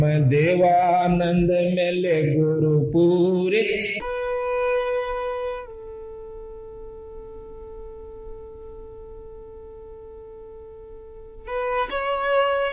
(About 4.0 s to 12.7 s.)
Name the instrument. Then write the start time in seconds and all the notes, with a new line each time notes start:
violin
4.00 B4
5.66 A4
11.47 B4
11.90 C#5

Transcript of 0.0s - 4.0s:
देवानंद मिले गुरु पूरे,